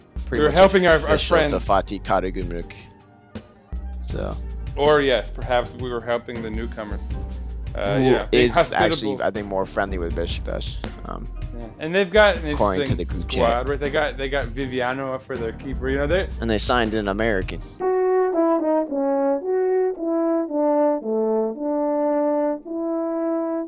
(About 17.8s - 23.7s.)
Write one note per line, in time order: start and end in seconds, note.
17.80 18.33 F#4
18.33 18.59 E4
18.59 18.86 D#4
18.89 19.41 C#4
19.41 19.94 F#4
19.97 20.48 E4
20.48 21.01 D4
21.01 21.54 A3
21.54 22.61 D4
22.65 23.68 E4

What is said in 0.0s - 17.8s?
pretty We were helping our- our friends. to Fatih Karagümrük. So or yes, perhaps we were helping the newcomers. Uh, Who yeah, is hospitable- actually, I think, more friendly with Besiktas. Um, yeah. and they've got an According to the group squad, chat. right? They got they got Viviano for their keeper. You know they. and they signed an American.